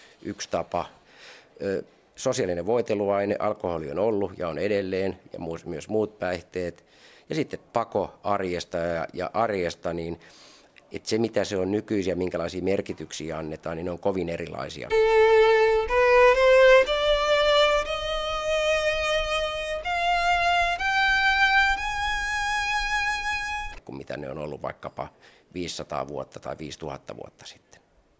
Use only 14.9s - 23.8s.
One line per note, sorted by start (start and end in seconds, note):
14.90 15.86 A4
15.88 16.34 B4
16.34 16.84 C5
16.86 17.85 D5
17.85 19.81 D#5
19.84 20.78 F5
20.78 21.76 G5
21.76 23.73 G#5